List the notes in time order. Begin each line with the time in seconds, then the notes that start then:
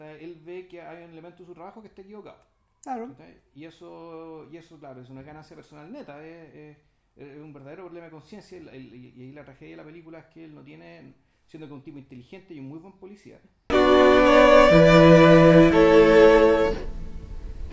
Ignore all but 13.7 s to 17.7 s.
13.70 B3 D4 F#4 D5
14.25 C#5
14.70 E3 E4 B4
15.71 A3 A4 C#5